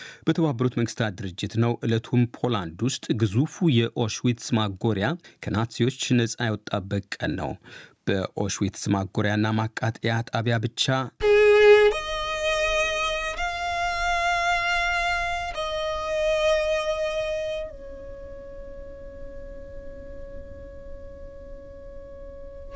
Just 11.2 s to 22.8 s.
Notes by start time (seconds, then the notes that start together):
11.21 G#4
11.91 D#5
13.37 F5
15.54 D#5
17.70 C#5